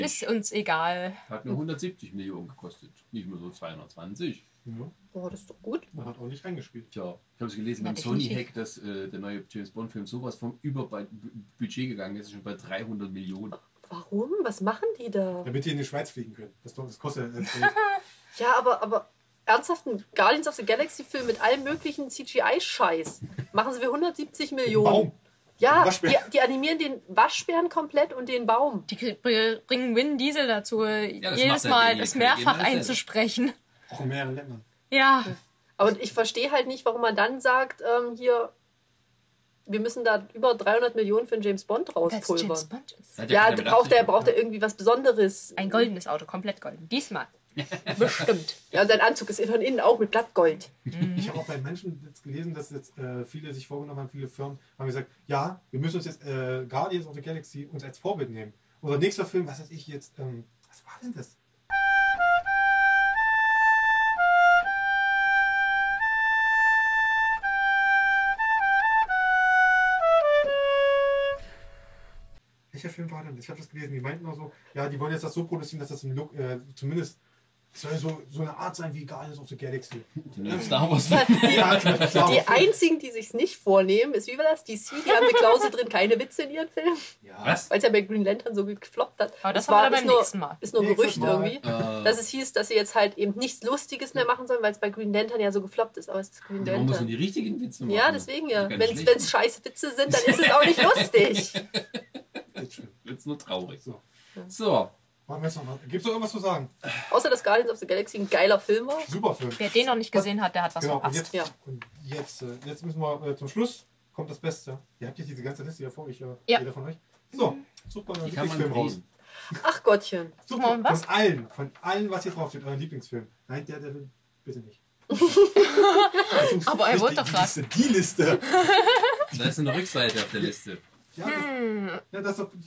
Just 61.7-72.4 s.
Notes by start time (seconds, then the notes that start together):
61.70 G5
62.17 F5
62.44 G5
63.14 A5
64.16 F5
64.63 G5
65.99 A5
67.42 G5
68.37 A5
68.59 G5
68.81 A5
69.08 F#5
70.00 E5
70.21 D5
70.45 C#5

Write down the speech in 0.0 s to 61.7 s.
ist uns egal. Hat nur 170 Millionen gekostet. Nicht mehr so 220. Ja, Boah, das ist doch gut. man hat auch nicht eingespielt. Tja, ich habe es gelesen Ja, beim Sony definitiv. Hack, dass äh, der neue James Bond Film sowas vom Überbudget gegangen ist, schon bei 300 Millionen. Warum? Was machen die da? Damit die in die Schweiz fliegen können. Das, das kostet ja. Ja, aber, aber ernsthaft, ein Guardians of the Galaxy Film mit allem möglichen CGI-Scheiß. Machen sie für 170 Millionen. Baum. Ja, die, die animieren den Waschbären komplett und den Baum. Die br- bringen Vin Diesel dazu, das jedes Mal das mehrfach einzusprechen. Auch in mehreren Ländern. Ja, Aber ich verstehe halt nicht, warum man dann sagt, ähm, hier, wir müssen da über 300 Millionen für einen James Bond es James rauspulvern. Bond ist. Ja, bedacht, braucht er, ja. braucht er irgendwie was Besonderes. Ein goldenes Auto, komplett golden. Diesmal. Bestimmt. Ja, und sein Anzug ist von innen auch mit Blattgold. Ich habe auch bei Menschen jetzt gelesen, dass jetzt äh, viele sich vorgenommen haben, viele Firmen haben gesagt, ja, wir müssen uns jetzt äh, Guardians of the Galaxy uns als Vorbild nehmen. Unser nächster Film, was weiß ich jetzt, ähm, was war denn das?